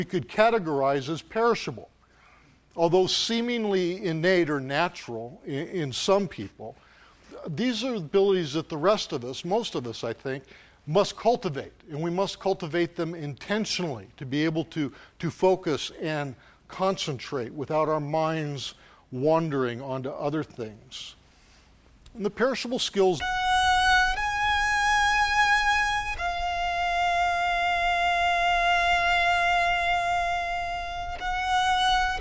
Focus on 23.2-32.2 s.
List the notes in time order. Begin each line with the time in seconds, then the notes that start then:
23.20 F#5
24.16 G#5
26.18 F5
31.19 F#5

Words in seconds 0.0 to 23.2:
could categorize as perishable. Although seemingly innate or natural in, in some people, these are abilities that the rest of us, most of us, I think, must cultivate. And we must cultivate them intentionally to be able to, to focus and concentrate without our minds wandering onto other things. And the perishable skills